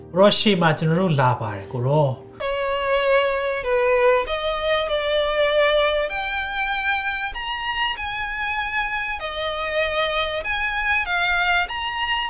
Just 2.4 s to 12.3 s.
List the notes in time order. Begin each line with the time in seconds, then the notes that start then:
2.40 C#5
3.63 B4
4.26 D#5
4.88 D5
6.09 G5
7.34 A#5
7.96 G#5
9.19 D#5
10.44 G#5
11.05 F5
11.68 A#5